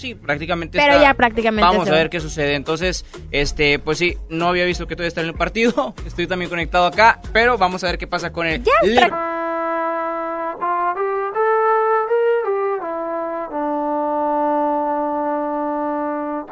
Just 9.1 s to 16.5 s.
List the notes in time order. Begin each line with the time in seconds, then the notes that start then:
9.10 E4
10.61 F4
10.95 G4
11.34 A4
12.08 A#4
12.44 G4
12.80 E4
13.50 D4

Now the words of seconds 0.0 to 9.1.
Sí, prácticamente Pero está. ya prácticamente Vamos a ver qué sucede. Entonces, este, pues sí, no había visto que todavía está en el partido. Estoy también conectado acá, pero vamos a ver qué pasa con el Ya es Liverpool.